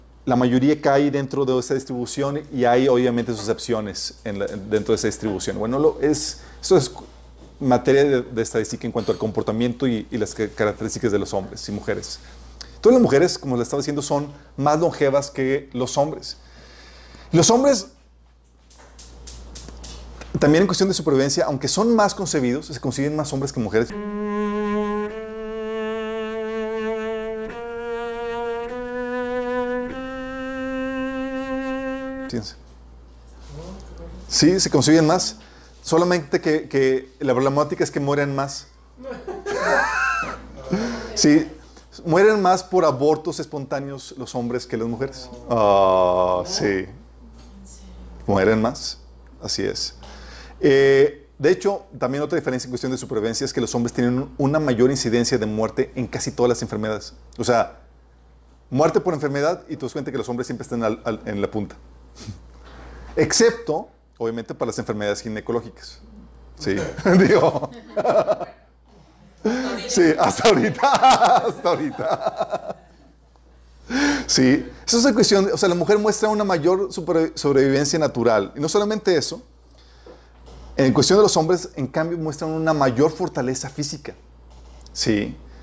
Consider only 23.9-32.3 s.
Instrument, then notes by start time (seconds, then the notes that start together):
cello
23.90 G#3
25.09 A3
27.50 A#3
28.69 B3
29.91 C4